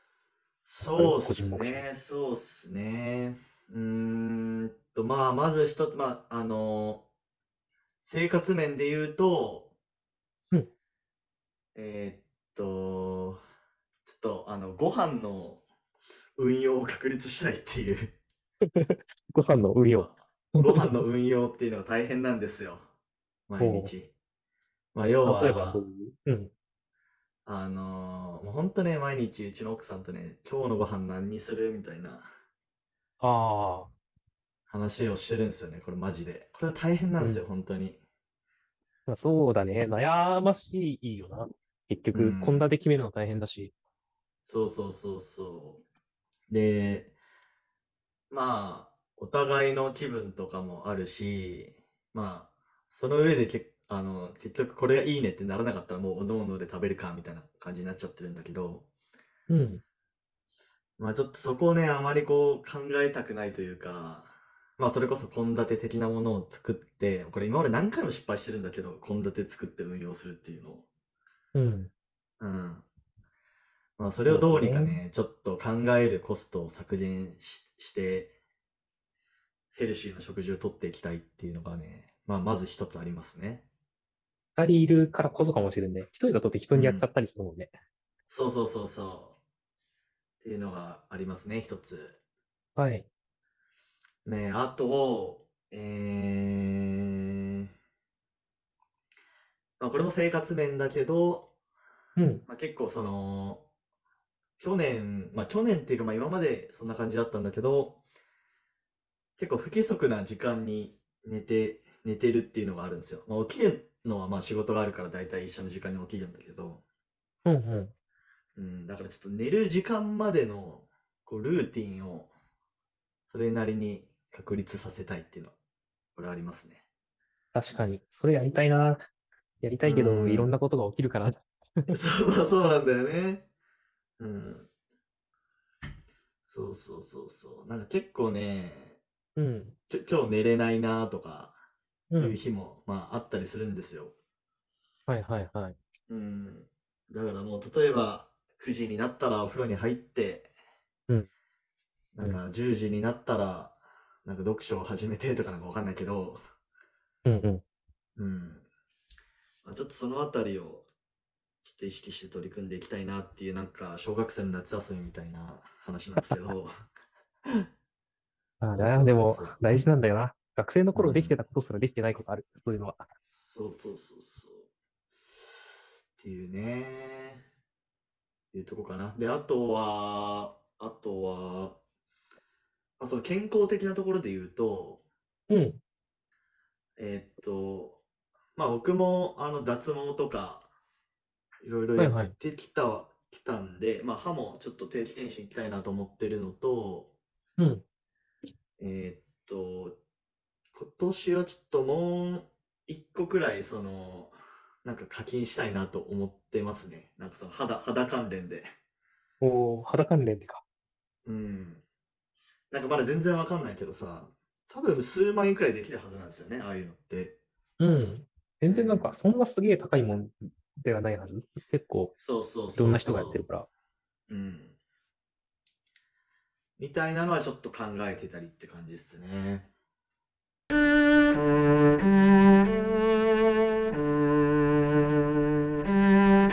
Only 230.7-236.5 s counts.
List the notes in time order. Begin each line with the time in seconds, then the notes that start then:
230.70 D4
231.34 D3
232.01 G3
232.65 A3
233.92 D3
235.85 G3